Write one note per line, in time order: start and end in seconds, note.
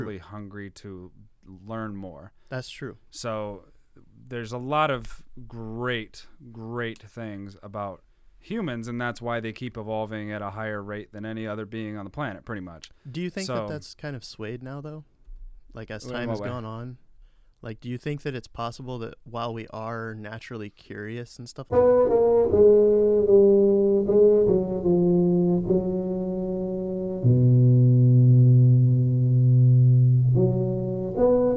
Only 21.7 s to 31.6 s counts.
21.71 22.09 B3
22.09 22.49 A#3
22.51 23.26 G#3
23.26 24.05 G3
24.07 24.46 G#3
24.47 24.83 F#3
24.83 25.62 F3
25.67 27.23 F#3
27.23 30.35 B2
30.35 31.14 F#3
31.16 31.56 B3